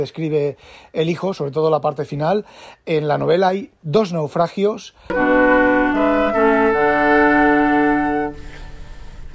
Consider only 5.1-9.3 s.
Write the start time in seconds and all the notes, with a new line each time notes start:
5.10 B2 D4 F#4 B4
5.92 G#3 B4 E5
6.32 A3 C#4 A4
6.72 D3 D4 F#5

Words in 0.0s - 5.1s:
describe el hijo, sobre todo la parte final, en la novela hay dos naufragios,